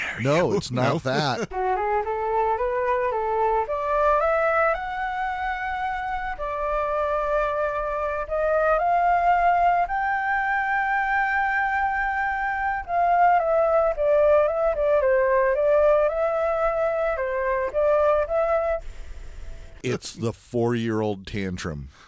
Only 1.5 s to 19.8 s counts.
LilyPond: \new Staff \with { instrumentName = "flute" } { \time 4/4 \tempo 4 = 111 fis'8 gis'8 a'4 b'4 a'4 | d''4 e''4 fis''2~ | fis''4 d''2.~ | d''8 dis''4 f''2 g''8~ |
g''1~ | g''4 f''4 e''4 d''4 | e''8 d''8 c''4 d''4 e''4~ | e''4 c''4 d''4 e''4 | }